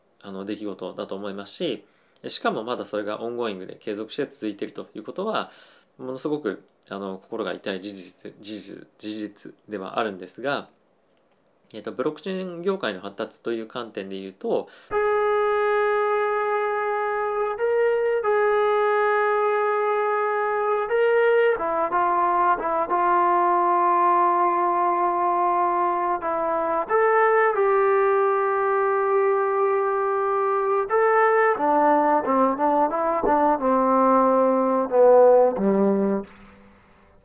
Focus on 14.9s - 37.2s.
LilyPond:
\new Staff \with { instrumentName = "trombone" } { \time 4/4 \tempo 4 = 90 gis'1 | ais'4 gis'2.~ | gis'4 ais'4 e'8 f'4 e'8 | f'1~ |
f'4 e'4 a'4 g'4~ | g'1 | a'4 d'4 c'8 d'8 e'8 d'8 | c'2 b4 g4 | }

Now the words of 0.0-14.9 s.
あの出来事だと思いますししかもまだそれがオンゴイングで継続して続いているということはものすごくあの心が痛い事実事実事実ではあるんですが、えーと、ブロックチェーン業界の発達という観点で言うと、